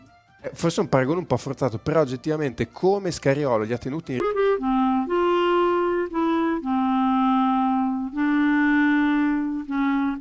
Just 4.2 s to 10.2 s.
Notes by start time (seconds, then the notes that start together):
4.20 G#4
4.34 G4
4.58 C4
5.06 F4
6.10 E4
6.61 C4
8.12 D4
9.65 C#4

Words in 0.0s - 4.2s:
eh, forse un paragone un po' forzato, però oggettivamente come Scariolo li ha tenuti in